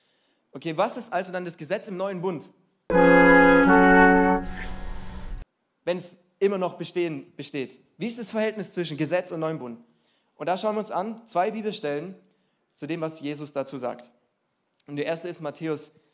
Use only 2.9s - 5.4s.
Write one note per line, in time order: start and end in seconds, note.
2.90 3.64 F3
2.90 4.42 C#4
2.90 3.67 G#4
2.90 3.65 B4
3.64 4.39 F#3
3.64 4.42 F#4
3.64 4.42 A4